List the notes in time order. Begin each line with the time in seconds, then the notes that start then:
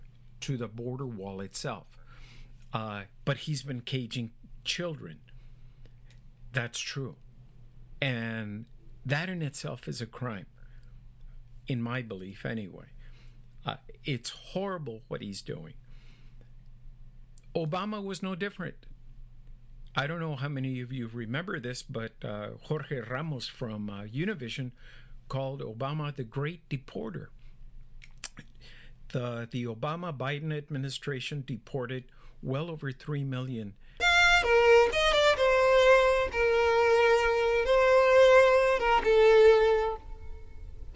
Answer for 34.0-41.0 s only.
34.00 F5
34.43 A#4
34.92 D#5
35.13 D5
35.37 C5
36.32 A#4
37.65 C5
38.79 A#4
39.04 A4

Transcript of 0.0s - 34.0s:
to the border wall itself. Uh, but he's been caging children. That's true. And that in itself is a crime, in my belief, anyway. Uh, it's horrible what he's doing. Obama was no different. I don't know how many of you remember this, but uh, Jorge Ramos from uh, Univision called Obama the Great Deporter. The, the Obama Biden administration deported well over 3 million